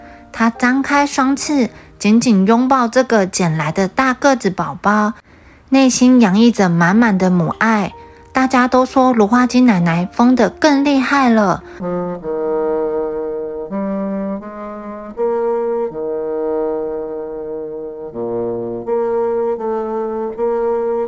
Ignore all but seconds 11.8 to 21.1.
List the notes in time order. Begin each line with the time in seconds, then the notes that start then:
11.80 F3
12.21 D#3
13.69 G3
14.39 G#3
15.16 A#3
15.90 D#3
18.12 A#2
18.85 A#3
19.57 A3
20.36 A#3